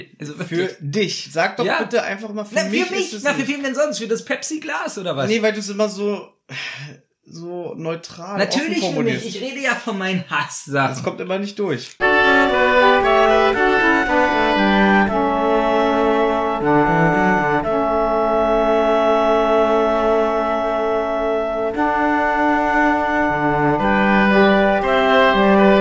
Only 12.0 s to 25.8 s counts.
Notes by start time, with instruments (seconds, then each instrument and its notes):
12.00 cello D4, saxophone F#4, oboe A4, clarinet D5
12.24 cello C#4
12.49 cello B3, oboe B4
12.79 saxophone G4
13.01 cello A3, oboe C#5, clarinet E5
13.29 oboe B4
13.52 cello D4, saxophone F#4, oboe A4, clarinet F#5
13.79 cello C#4, saxophone E4
14.05 cello B3, saxophone D4, oboe B4
14.32 cello A3
14.55 cello G3, clarinet G5
15.04 cello A3, saxophone C#4, oboe A4, clarinet E5
16.61 cello D3, saxophone D4, clarinet F#5
16.87 cello E3
17.14 cello F#3
17.38 cello D3
17.62 cello A3, saxophone C#4, clarinet E5
21.72 saxophone D4, cello D4, clarinet F#5
23.29 cello D3
23.79 cello G3, oboe B4, clarinet G5
24.29 saxophone G4, clarinet D5
24.82 cello C4, oboe C5, clarinet E5
25.33 cello G3, clarinet D5
25.57 oboe B4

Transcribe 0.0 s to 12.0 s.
Also für dich. Sag doch ja. bitte einfach mal für Na, mich. Für mich? Na, für wen denn sonst? Für das Pepsi-Glas oder was? Nee, weil du es immer so so neutral Natürlich für mich. Ich rede ja von meinen Hasssachen. Das kommt immer nicht durch.